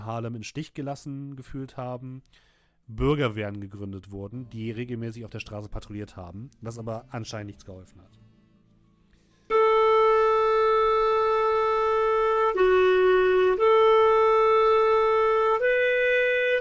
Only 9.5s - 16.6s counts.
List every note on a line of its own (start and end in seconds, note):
9.50 12.54 A4
12.54 13.56 F#4
13.57 15.60 A4
15.60 16.61 B4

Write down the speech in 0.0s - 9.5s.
Harlem in Stich gelassen gefühlt haben, Bürgerwehren gegründet wurden, die regelmäßig auf der Straße patrouilliert haben, was aber anscheinend nichts geholfen hat.